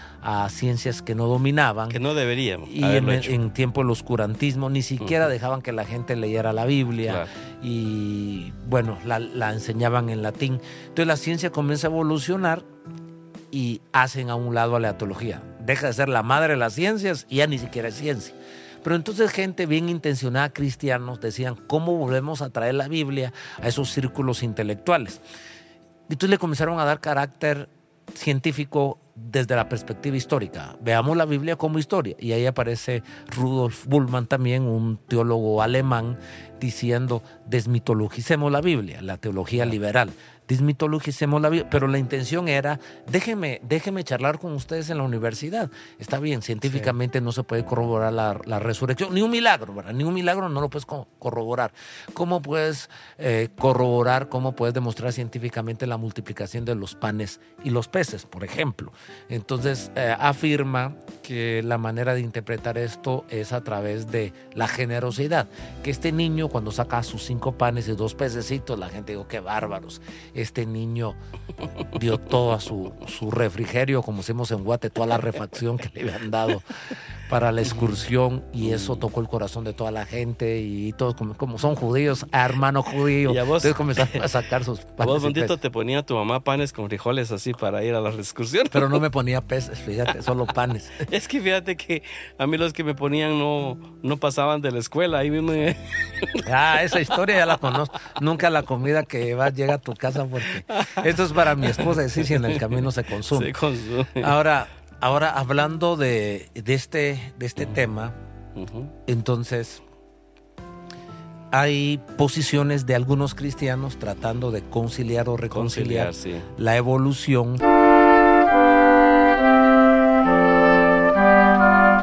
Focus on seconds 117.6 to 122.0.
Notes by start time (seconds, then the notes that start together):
117.60 D4 F4 A4 F5
118.45 B3 D4 G4
119.35 C4 E5
120.24 F3 A4 D5
121.13 G3 B3 G4
121.58 F4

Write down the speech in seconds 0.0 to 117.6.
a ciencias que no dominaban. Que no deberíamos. Y en, tiempo del oscurantismo ni siquiera dejaban que la gente leyera la Biblia y bueno, la, la enseñaban en latín. Entonces la ciencia comienza a evolucionar y hacen a un lado a la teología. Deja de ser la madre de las ciencias y ya ni siquiera es ciencia. Pero entonces gente bien intencionada, cristianos, decían, ¿cómo volvemos a traer la Biblia a esos círculos intelectuales? Y entonces le comenzaron a dar carácter científico desde la perspectiva histórica. Veamos la Biblia como historia. Y ahí aparece Rudolf Bullmann también, un teólogo alemán, diciendo, desmitologicemos la Biblia, la teología liberal desmitologicemos la vida, pero la intención era, déjenme, déjenme charlar con ustedes en la universidad. Está bien, científicamente no se puede corroborar la, resurrección, ni un milagro, ¿verdad? Ni un milagro no lo puedes corroborar. ¿Cómo puedes eh, corroborar, cómo puedes demostrar científicamente la multiplicación de los panes y los peces, por ejemplo? Entonces, eh, afirma que la manera de interpretar esto es a través de la generosidad, que este niño cuando saca sus cinco panes y dos pececitos, la gente dijo, qué bárbaros este niño dio todo a su, su refrigerio, como decimos en Guate, toda la refacción que le habían dado para la excursión y eso tocó el corazón de toda la gente y todos como, son judíos, hermano judío, y a vos, entonces comenzaron a sacar sus panes. A vos, bendito, te ponía tu mamá panes con frijoles así para ir a la excursión. Pero no me ponía peces, fíjate, solo panes. es que fíjate que a mí los que me ponían no, no pasaban de la escuela, ahí mismo. Ah, esa historia ya la conozco. Nunca la comida que va llega a tu casa porque esto es para mi esposa decir si en el camino se consume. Se consume. Ahora, Ahora, hablando de, este, de este tema, entonces hay posiciones de algunos cristianos tratando de conciliar o reconciliar la evolución.